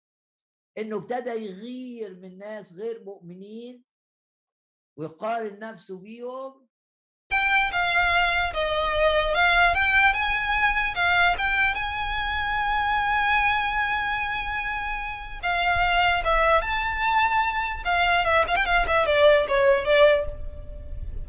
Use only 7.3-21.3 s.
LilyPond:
\new Staff \with { instrumentName = "violin" } { \time 4/4 \tempo 4 = 148 g''4 f''2 dis''4~ | dis''4 f''4 g''4 gis''4~ | gis''4 f''4 g''4 gis''4~ | gis''1~ |
gis''1 | f''2 e''4 a''4~ | a''2 f''4 e''8 f''16 g''16 | f''8 e''8 d''4 cis''4 d''4 | }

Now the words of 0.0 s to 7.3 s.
إنه ابتدى يغير من ناس غير مؤمنين ويقارن نفسه بيهم